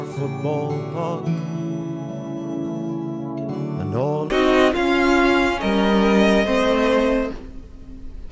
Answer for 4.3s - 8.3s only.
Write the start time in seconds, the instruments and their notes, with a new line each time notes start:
4.30 cello C4, viola D#4, violin F#4 D#5
4.73 cello C#4, viola C#4, violin F4 F5
5.60 cello G3, violin A#4 D#5
6.44 cello A3, viola C4, violin C5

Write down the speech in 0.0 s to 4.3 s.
football park, and all